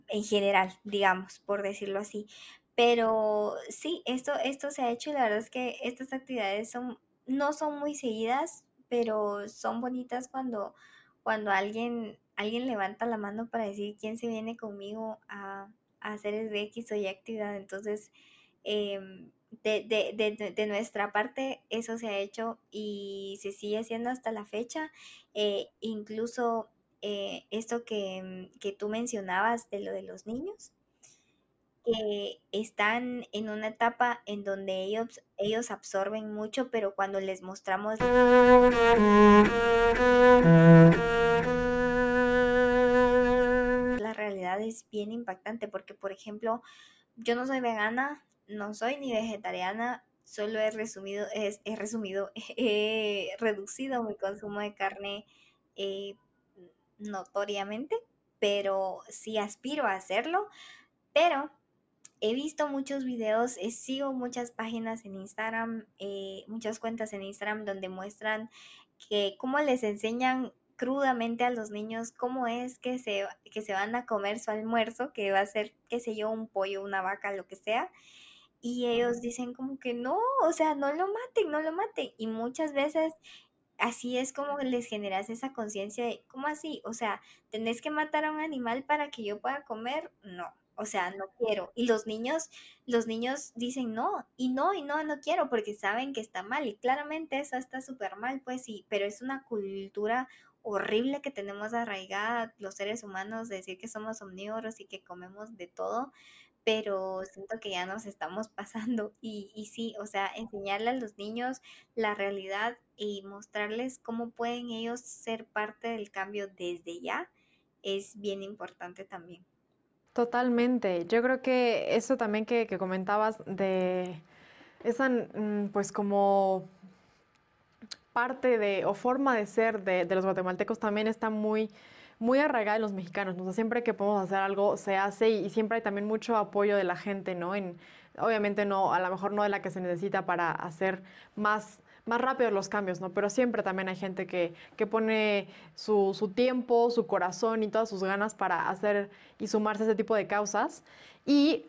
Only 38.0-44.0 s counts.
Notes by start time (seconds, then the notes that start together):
38.00 B3
38.72 A#3
38.96 G#3
39.47 A#3
39.96 B3
40.43 E3
40.95 A#3
41.43 B3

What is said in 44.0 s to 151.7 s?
la realidad es bien impactante, porque por ejemplo, yo no soy vegana, no soy ni vegetariana, solo he resumido, he, he resumido, he reducido mi consumo de carne eh, notoriamente, pero sí aspiro a hacerlo, pero he visto muchos videos, eh, sigo muchas páginas en Instagram, eh, muchas cuentas en Instagram donde muestran que cómo les enseñan crudamente a los niños cómo es que se, que se van a comer su almuerzo, que va a ser, qué sé yo, un pollo, una vaca, lo que sea. Y ellos dicen como que no, o sea, no lo maten, no lo maten. Y muchas veces así es como les generas esa conciencia de, ¿cómo así? O sea, ¿tenés que matar a un animal para que yo pueda comer? No. O sea, no quiero. Y los niños, los niños dicen no, y no, y no, no quiero, porque saben que está mal. Y claramente eso está súper mal, pues sí, pero es una cultura horrible que tenemos arraigada los seres humanos, decir que somos omnívoros y que comemos de todo, pero siento que ya nos estamos pasando. Y, y sí, o sea, enseñarle a los niños la realidad y mostrarles cómo pueden ellos ser parte del cambio desde ya es bien importante también. Totalmente. Yo creo que eso también que, comentabas de esa, mm, pues como parte de o forma de ser de, los guatemaltecos también está muy, muy arraigada en los mexicanos. ¿no? siempre que podemos hacer algo se hace y, y, siempre hay también mucho apoyo de la gente, ¿no? En, obviamente no, a lo mejor no de la que se necesita para hacer más más rápido los cambios, ¿no? Pero siempre también hay gente que, que pone su, tiempo, su corazón y todas sus ganas para hacer y sumarse a ese tipo de causas. Y